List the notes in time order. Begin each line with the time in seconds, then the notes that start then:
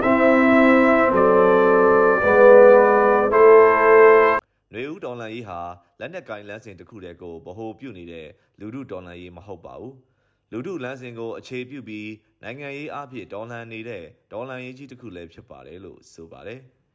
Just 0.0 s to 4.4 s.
0.00 C4 E4 E5
1.11 F#3 A4 D5
2.20 G#3 B3 B4
3.30 A3 E4 A4 C5